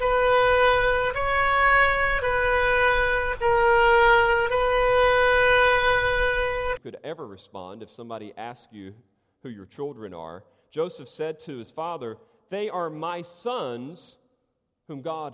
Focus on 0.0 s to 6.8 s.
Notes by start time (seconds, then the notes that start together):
0.00 B4
1.14 C#5
2.22 B4
3.41 A#4
4.49 B4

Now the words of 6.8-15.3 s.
could ever respond if somebody asks you who your children are. Joseph said to his father, They are my sons whom God